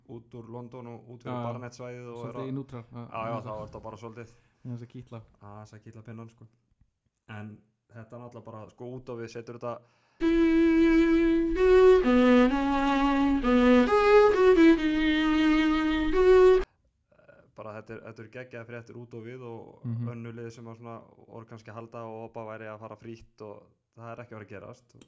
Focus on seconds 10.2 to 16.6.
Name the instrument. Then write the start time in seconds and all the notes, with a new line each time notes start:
viola
10.21 E4
11.56 F#4
12.04 B3
12.49 C#4
13.43 B3
13.87 G#4
14.34 F#4
14.56 E4
14.77 D#4
16.13 F#4